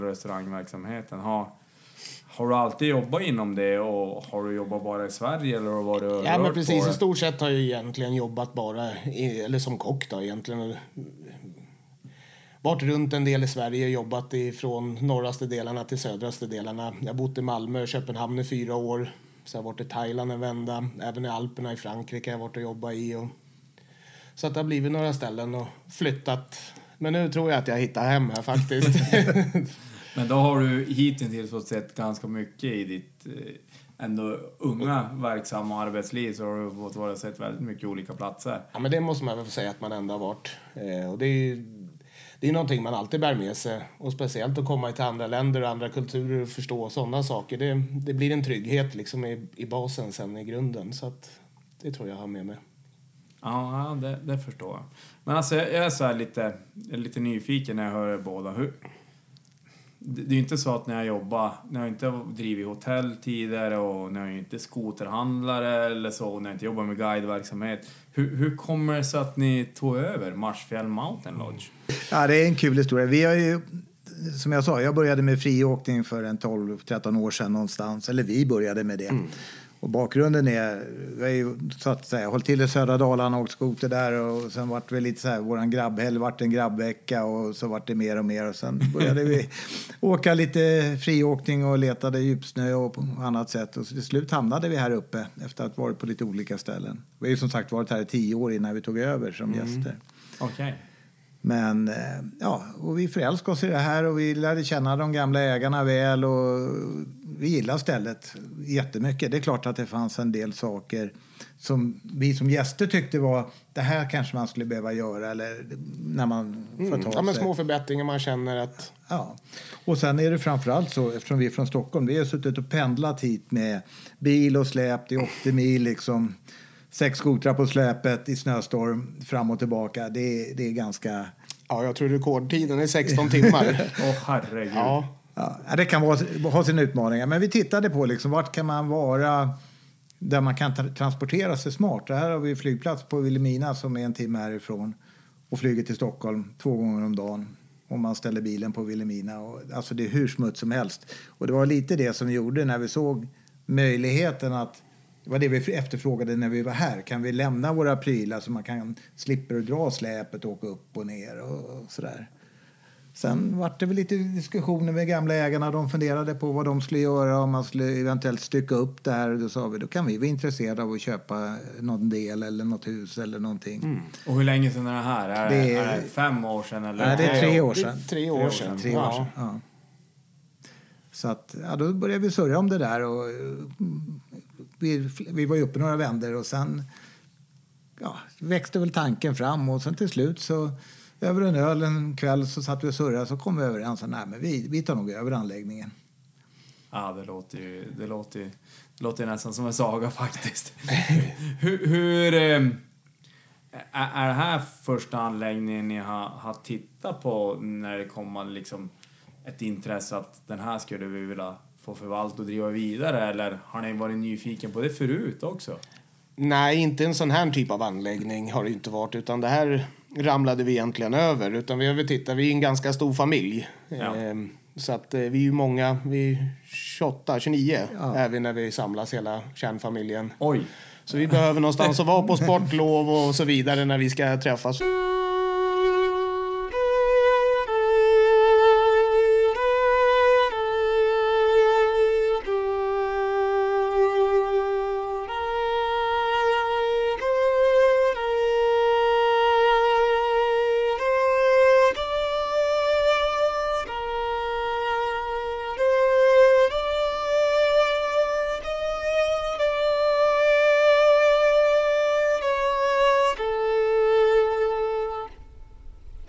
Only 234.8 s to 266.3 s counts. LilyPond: \new Staff \with { instrumentName = "violin" } { \time 4/4 \tempo 4 = 63 fis'2 b'4 a'4~ | a'4 b'4 a'2 | g'2. ais'4~ | ais'4 c''4 ais'2~ |
ais'4 c''4 d''2 | ais'2 c''4 d''4~ | d''4 dis''4 d''2~ | d''4 cis''4 a'2 | }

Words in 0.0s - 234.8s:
och restaurangverksamheten. Har, har du alltid jobbat inom det och har du jobbat bara i Sverige eller har du Ja, men precis. I stort sett har jag egentligen jobbat bara, i, eller som kock då egentligen. Varit runt en del i Sverige, jobbat ifrån norraste delarna till södraste delarna. Jag har bott i Malmö och Köpenhamn i fyra år. Så jag har varit i Thailand en vända. Även i Alperna i Frankrike har jag varit och jobbat i. Och... Så att det har blivit några ställen och flyttat. Men nu tror jag att jag hittar hem här faktiskt. Men då har du hittills fått sett ganska mycket i ditt eh, ändå unga verksamma arbetsliv så har du fått vara sett väldigt mycket olika platser. Ja, men det måste man väl få säga att man ändå har varit. Eh, och det är det är någonting man alltid bär med sig. Och speciellt att komma till andra länder och andra kulturer och förstå sådana saker. Det, det blir en trygghet liksom i, i basen sen i grunden. Så att det tror jag har med mig. Ja, det, det förstår jag. Men alltså jag är så här lite, lite nyfiken när jag hör er båda. Hur, det är ju inte så att när jag jobbar, när jag inte har drivit hotell tidigare och när jag inte är skoterhandlare eller så, när jag inte jobbar med guideverksamhet. Hur, hur kommer det sig att ni tog över Marsfjäll Mountain Lodge? Ja, det är en kul historia. Vi har ju, som jag sa, jag började med friåkning för en 12-13 år sedan någonstans. Eller vi började med det. Och bakgrunden är, vi har ju så att säga hållit till i södra Dalarna och åkt skoter där och sen vart det lite så här, våran grabbhelg vart en grabbvecka och så vart det mer och mer och sen började vi åka lite friåkning och letade djupsnö och på annat sätt och så till slut hamnade vi här uppe efter att ha varit på lite olika ställen. Vi har ju som sagt varit här i tio år innan vi tog över som gäster. Okej. Men eh, ja, och vi förälskade oss i det här och vi lärde känna de gamla ägarna väl och vi gillar stället jättemycket. Det är klart att det fanns en del saker som vi som gäster tyckte var det här kanske man skulle behöva göra eller när man får ta Mm. Ja, men sig. små förbättringar man känner att... Ja. Och sen är det framförallt så, eftersom vi är från Stockholm, vi har suttit och pendlat hit med bil och släp, är 80 mil liksom. Sex skotrar på släpet i snöstorm fram och tillbaka. Det är, det är ganska... Ja, jag tror rekordtiden är 16 timmar. Åh herregud. ja. Ja, det kan vara, ha sina utmaningar. Men vi tittade på liksom, vart kan man vara där man kan tra- transportera sig smart. Det här har vi flygplats på Vilhelmina som är en timme härifrån och flyger till Stockholm två gånger om dagen om man ställer bilen på Vilhelmina. Och, alltså det är hur smutt som helst. Och det var lite det som vi gjorde när vi såg möjligheten att det var det vi efterfrågade när vi var här. Kan vi lämna våra prylar så man kan slipper att dra släpet och åka upp och ner och, och sådär. Sen var det väl lite diskussioner med gamla ägarna. De funderade på vad de skulle göra om man skulle eventuellt stycka upp det här. Då sa vi då kan vi vara intresserade av att köpa någon del eller något hus eller någonting. Och hur länge sedan är det här? Är det, Det är- är det fem år sedan eller? Nej, det är tre år Det är sedan. Tre år sedan. Tre år sedan. Ja. Så att, ja, då började vi surra om det där. Och, mm, vi, vi var ju uppe några vändor och sen ja, växte väl tanken fram och sen till slut så över en öl en kväll så satt vi och surrade så kom vi överens om men vi, vi tar nog över anläggningen. Ja, det låter ju, det låter ju, det låter ju nästan som en saga faktiskt. hur, hur eh, är, är det här första anläggningen ni har, har tittat på när det kommer liksom ett intresse att den här skulle vi vilja få förvalta och driva vidare eller har ni varit nyfiken på det förut också? Nej, inte en sån här typ av anläggning har det inte varit. Utan det här ramlade vi egentligen över. Utan vi tittat, vi är en ganska stor familj. Ja. Ehm, så att eh, vi är ju många, vi är 28, 29 är vi när vi samlas hela kärnfamiljen. Oj! Så vi behöver någonstans att vara på sportlov och så vidare när vi ska träffas.